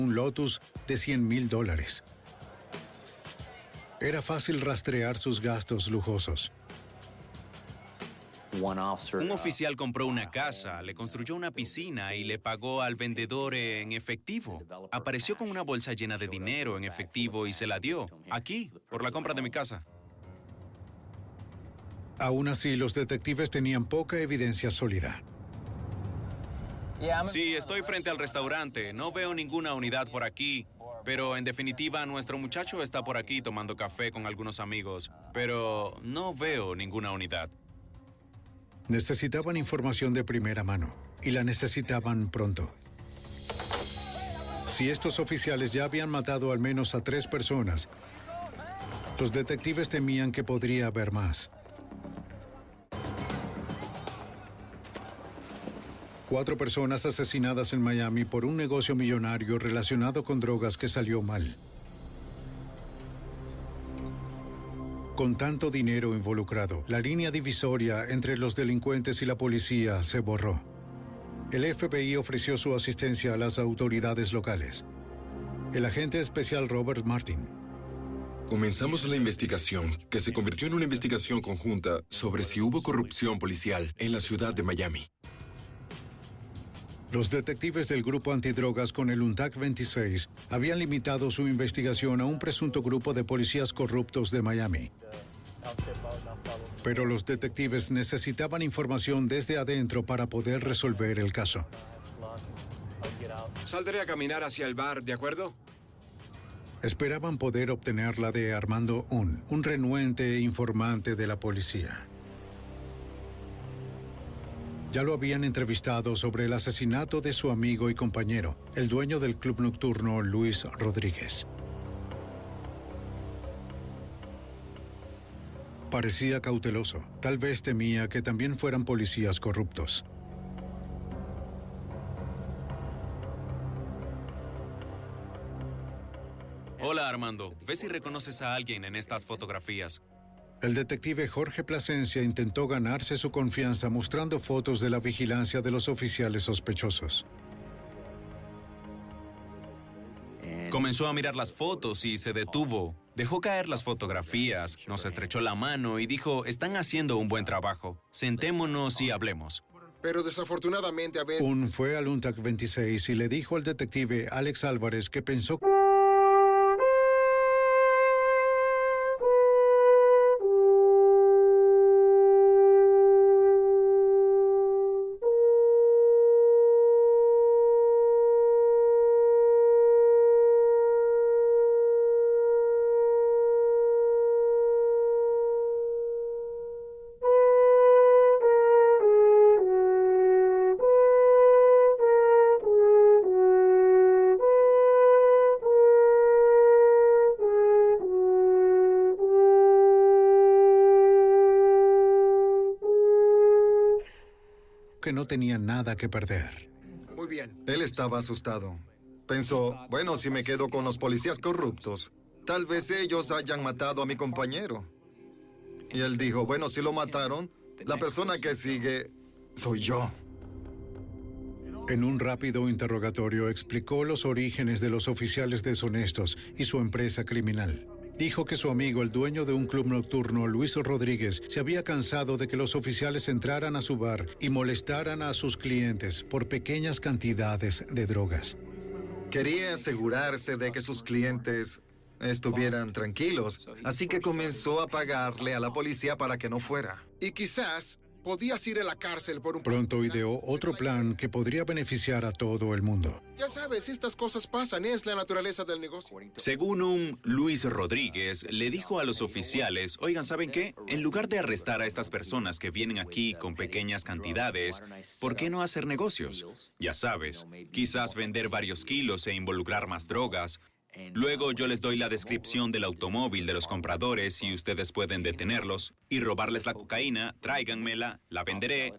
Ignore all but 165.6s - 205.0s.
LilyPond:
\new Staff \with { instrumentName = "horn" } { \time 4/4 \tempo 4 = 50 g'4 c''2 b'4 | g'1 | ais'1~ | ais'1~ |
ais'2 b'4 ais'8 gis'8 | fis'4 b'4 ais'8 gis'8 fis'4 | b'4 ais'4. gis'8 fis'4 | g'2. gis'4 | }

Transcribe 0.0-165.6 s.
un Lotus de 100 mil dólares. Era fácil rastrear sus gastos lujosos. Un oficial compró una casa, le construyó una piscina y le pagó al vendedor en efectivo. Apareció con una bolsa llena de dinero en efectivo y se la dio, aquí, por la compra de mi casa. Aún así, los detectives tenían poca evidencia sólida. Sí, estoy frente al restaurante. No veo ninguna unidad por aquí. Pero en definitiva, nuestro muchacho está por aquí tomando café con algunos amigos. Pero no veo ninguna unidad. Necesitaban información de primera mano y la necesitaban pronto. Si estos oficiales ya habían matado al menos a tres personas, los detectives temían que podría haber más. Cuatro personas asesinadas en Miami por un negocio millonario relacionado con drogas que salió mal. Con tanto dinero involucrado, la línea divisoria entre los delincuentes y la policía se borró. El FBI ofreció su asistencia a las autoridades locales. El agente especial Robert Martin. Comenzamos la investigación, que se convirtió en una investigación conjunta sobre si hubo corrupción policial en la ciudad de Miami. Los detectives del grupo antidrogas con el UNTAC 26 habían limitado su investigación a un presunto grupo de policías corruptos de Miami. Pero los detectives necesitaban información desde adentro para poder resolver el caso. Saldré a caminar hacia el bar, ¿de acuerdo? Esperaban poder obtenerla de Armando Un, un renuente informante de la policía. Ya lo habían entrevistado sobre el asesinato de su amigo y compañero, el dueño del club nocturno Luis Rodríguez. Parecía cauteloso. Tal vez temía que también fueran policías corruptos. Hola Armando, ve si reconoces a alguien en estas fotografías. El detective Jorge Plasencia intentó ganarse su confianza mostrando fotos de la vigilancia de los oficiales sospechosos. Comenzó a mirar las fotos y se detuvo. Dejó caer las fotografías, nos estrechó la mano y dijo, están haciendo un buen trabajo. Sentémonos y hablemos. Pero desafortunadamente a ver... Un fue al UNTAC 26 y le dijo al detective Alex Álvarez que pensó